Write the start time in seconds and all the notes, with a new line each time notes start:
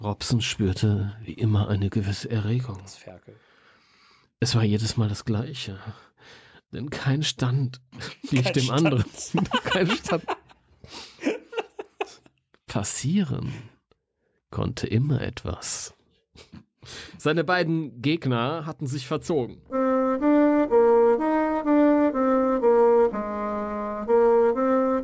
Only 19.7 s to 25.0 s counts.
19.70 C4
20.19 D4
20.69 A#3
21.17 D#4
21.64 D4
22.12 C4
22.60 A#3
23.12 G#3
24.06 A#3
24.53 C4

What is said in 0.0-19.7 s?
Robson spürte wie immer eine gewisse Erregung. Das Ferkel. Es war jedes Mal das Gleiche. Denn kein Stand Kein dem Stand. anderen. kein Stand. Passieren konnte immer etwas. Seine beiden Gegner hatten sich verzogen.